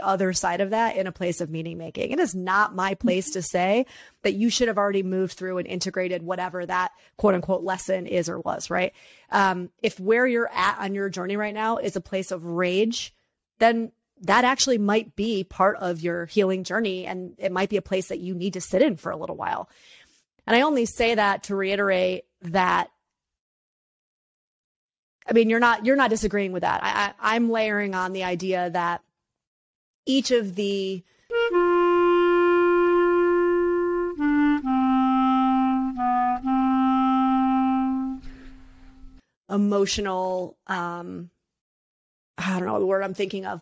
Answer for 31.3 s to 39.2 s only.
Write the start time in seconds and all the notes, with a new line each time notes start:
31.30 A#4
31.50 F4
34.15 D4
34.61 C4
35.93 B3
36.42 C4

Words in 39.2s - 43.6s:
emotional, um, I don't know the word I'm thinking of,